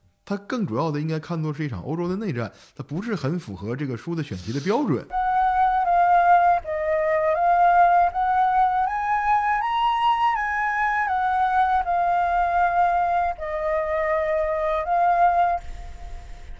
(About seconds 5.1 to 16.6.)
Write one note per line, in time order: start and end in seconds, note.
5.10 5.84 F#5
5.84 6.59 F5
6.64 7.35 D#5
7.35 8.10 F5
8.12 8.86 F#5
8.86 9.61 G#5
9.61 10.35 A#5
10.35 11.07 G#5
11.07 11.82 F#5
11.85 13.35 F5
13.38 14.85 D#5
14.85 15.60 F5